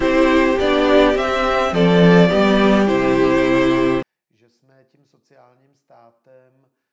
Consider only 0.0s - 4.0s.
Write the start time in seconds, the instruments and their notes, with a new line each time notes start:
0.00 cello C4, viola E4, violin G4 C5
0.59 cello B3, viola D4, violin D5
1.14 viola C4, cello C4, violin E5
1.72 cello F3, violin A4 D5
2.28 cello G3, viola B3, violin G4
2.86 cello C3, viola E4, violin C5